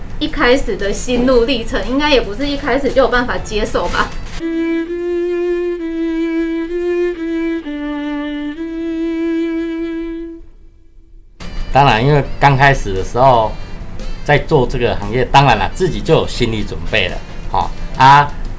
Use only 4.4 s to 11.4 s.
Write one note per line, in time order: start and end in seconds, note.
4.40 4.86 E4
4.87 5.79 F4
5.79 6.69 E4
6.69 7.15 F4
7.16 7.62 E4
7.63 8.55 D4
8.55 10.40 E4